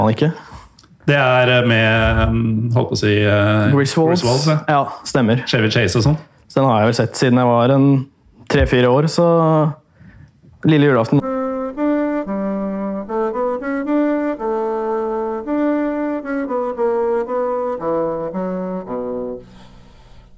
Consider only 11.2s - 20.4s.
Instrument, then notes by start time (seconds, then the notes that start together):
bassoon
11.20 C4
11.76 D4
12.25 G3
13.07 A3
13.32 B3
13.60 C#4
13.85 D4
14.38 A3
15.45 D4
16.22 C#4
16.47 B3
16.76 A#3
17.25 B3
17.78 E3
18.32 F#3
18.85 B2